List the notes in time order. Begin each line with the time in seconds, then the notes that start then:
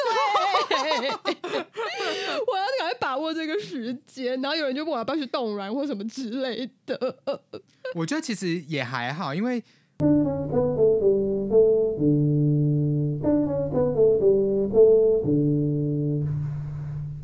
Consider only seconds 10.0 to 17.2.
10.00 D4
10.23 C#4
10.52 B3
10.76 A3
11.01 G3
11.50 A3
11.97 D3
13.23 D4
13.46 C#4
13.73 B3
13.94 A3
14.20 G3
14.73 A3
15.24 D3